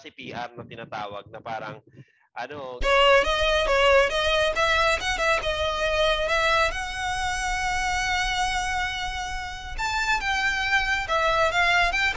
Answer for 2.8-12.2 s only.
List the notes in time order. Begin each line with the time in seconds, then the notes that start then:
2.83 C#5
3.24 D#5
3.67 C#5
4.09 D#5
4.55 E5
5.00 F#5
5.18 E5
5.42 D#5
6.28 E5
6.71 F#5
9.78 A5
10.20 G5
11.08 E5
11.51 F5
11.91 G5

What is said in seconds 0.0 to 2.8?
si PR na tinatawag na parang ano